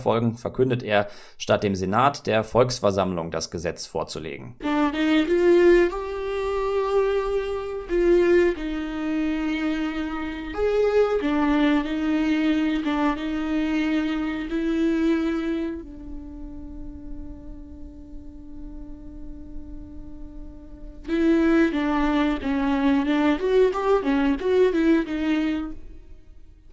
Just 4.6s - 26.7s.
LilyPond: \new Staff \with { instrumentName = "viola" } { \time 4/4 \tempo 4 = 91 d'8 dis'8 f'4 g'2~ | g'4 f'4 dis'2~ | dis'4 gis'4 d'4 dis'4~ | dis'8 d'8 dis'2 e'4~ |
e'4 d'2.~ | d'1~ | d'4 e'4 d'4 cis'4 | d'8 fis'8 g'8 cis'8 fis'8 e'8 dis'4 | }